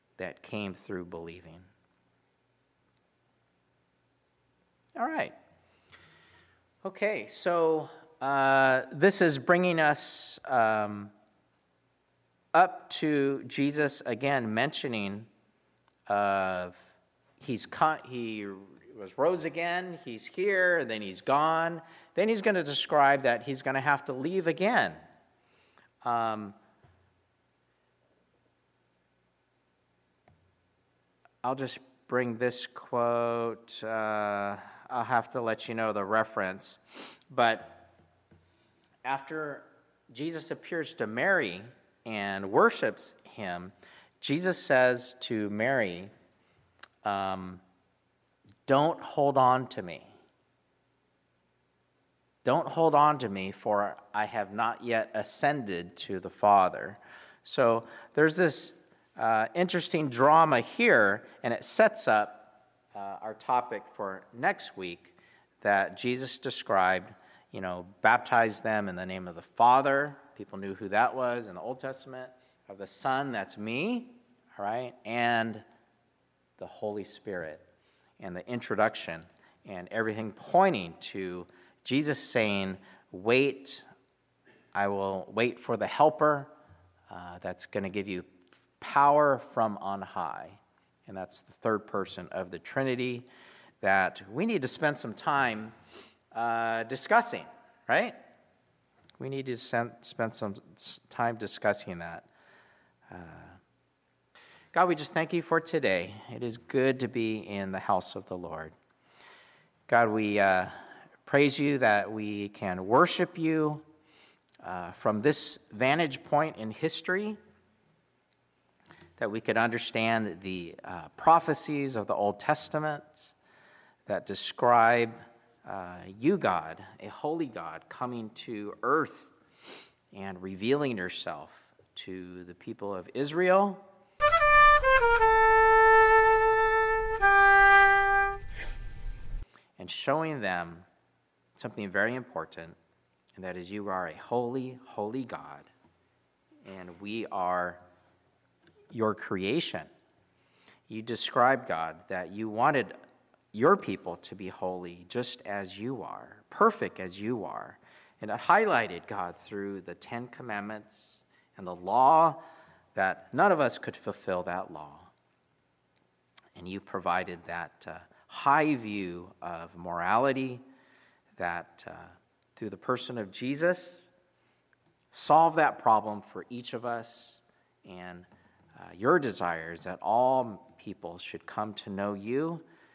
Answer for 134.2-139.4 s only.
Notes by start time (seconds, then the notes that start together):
134.20 D5
134.30 E5
134.39 D5
134.82 C5
135.00 A#4
135.19 A4
137.19 G4